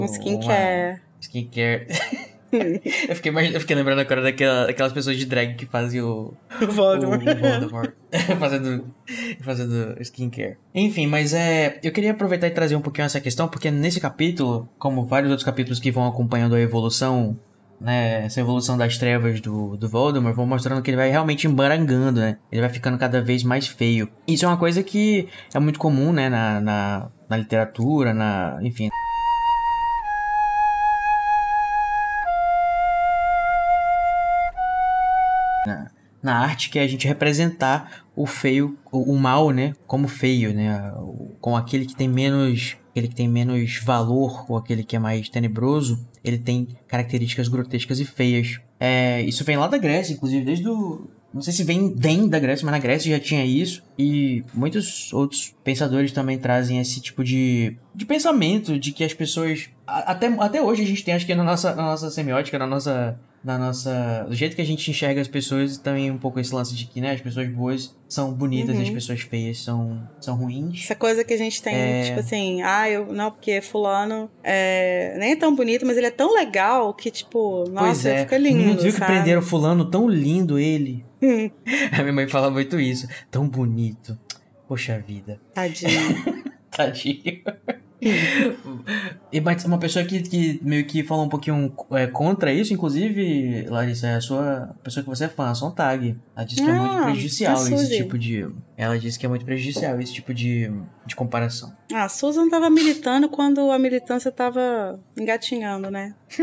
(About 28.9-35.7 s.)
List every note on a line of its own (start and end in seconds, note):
28.90 30.01 A#5
30.01 32.24 G#5
32.24 34.51 F5
34.54 35.65 F#5